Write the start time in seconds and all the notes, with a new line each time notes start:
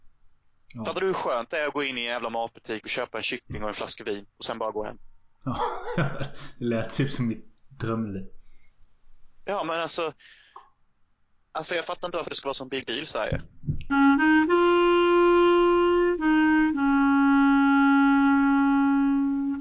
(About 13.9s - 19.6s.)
13.90 C#4
14.17 D#4
14.46 F4
16.18 D#4
16.73 C#4